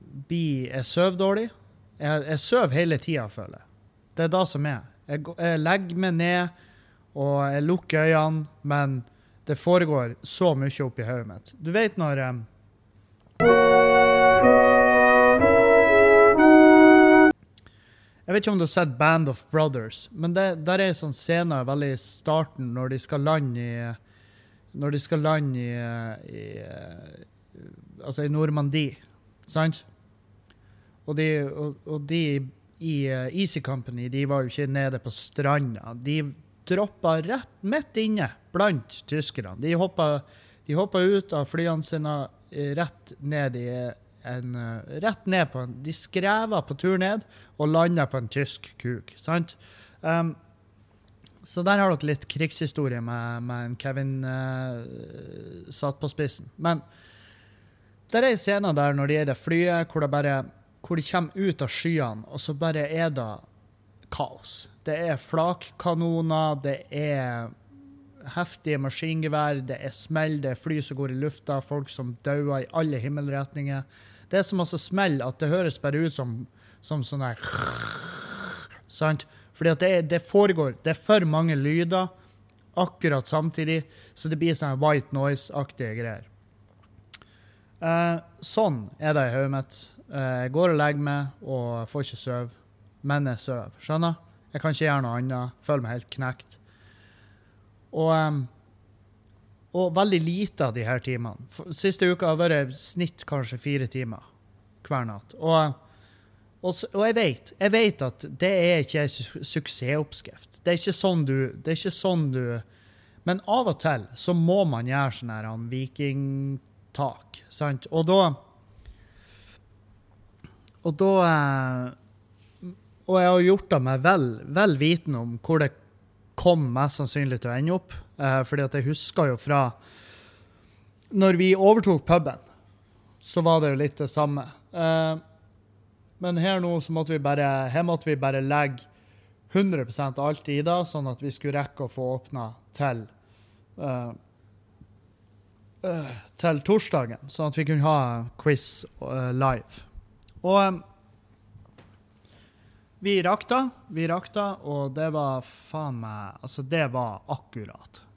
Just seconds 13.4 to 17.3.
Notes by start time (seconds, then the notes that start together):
13.40 A#3 C#5 F#5
13.47 F#4
14.42 B3 D#5
14.91 B4
15.37 C#4 E4 A#4 E5
15.87 G#4
16.33 D#4 F#4 F#5